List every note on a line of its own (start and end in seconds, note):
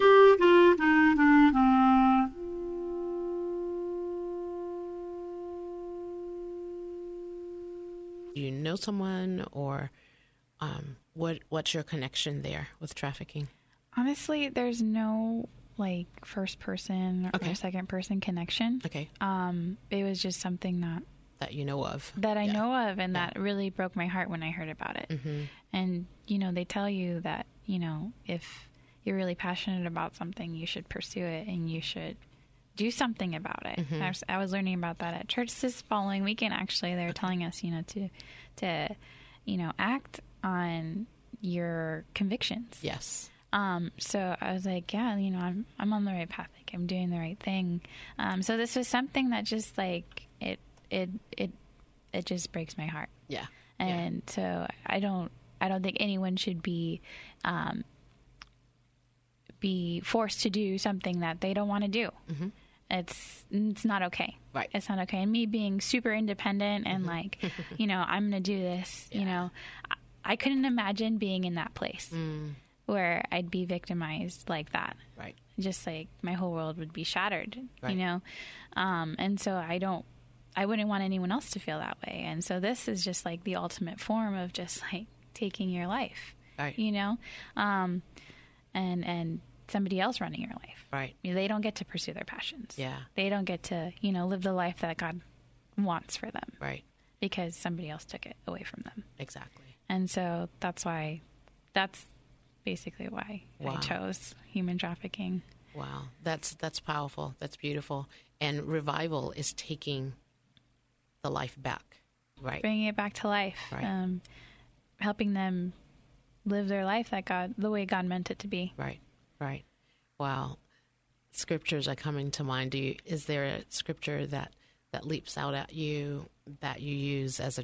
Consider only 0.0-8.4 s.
0.00 0.38 G4
0.38 0.76 F4
0.77 1.15 D#4
1.15 1.52 D4
1.52 2.28 C4
2.28 8.35 F4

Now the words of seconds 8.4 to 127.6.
you know someone or um, what? What's your connection there with trafficking? Honestly, there's no like first person Okay. or second person connection. Okay, Um, it was just something that that you know of. that I Yeah. know of, and that really broke my heart when I heard about it. Mm-hmm. And you know, they tell you that you know if you're really passionate about something, you should pursue it, and you should do something about it. Mm-hmm. I, was, I was learning about that at church this following weekend. Actually, they were telling us, you know, to to you know act on your convictions. Yes. Um, so I was like, yeah, you know, I'm I'm on the right path. Like I'm doing the right thing. Um, so this was something that just like it it it it just breaks my heart. Yeah. And so I don't I don't think anyone should be um, be forced to do something that they don't want to do. It's it's not okay. Right. It's not okay. And me being super independent and like, you know, I'm going to do this. You know, I, I couldn't imagine being in that place where I'd be victimized like that Right. just like my whole world would be shattered Right. you know um, and so i don't i wouldn't want anyone else to feel that way and so this is just like the ultimate form of just like taking your life Right. you know um, and and somebody else running your life Right. They don't get to pursue their passions Yeah. they don't get to you know live the life that god wants for them Right. because somebody else took it away from them Exactly. and so that's why that's basically why Wow. i chose human trafficking Wow, that's that's powerful. That's beautiful. And revival is taking the life back, right? bringing it back to life, Right. um, helping them live their life that God, the way God meant it to be. Right, right. Wow, scriptures are coming to mind. Do you? Is there a scripture that that leaps out at you that you use as a